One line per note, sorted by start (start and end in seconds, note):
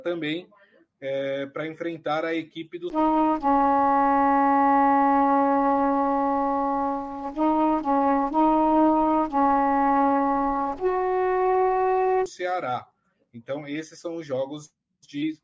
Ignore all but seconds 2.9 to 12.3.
2.90 3.38 D#4
3.38 7.31 C#4
7.33 7.80 D#4
7.80 8.30 C#4
8.30 9.27 D#4
9.27 10.75 C#4
10.78 12.25 F#4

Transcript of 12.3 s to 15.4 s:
Ceará. Então, esses são os jogos de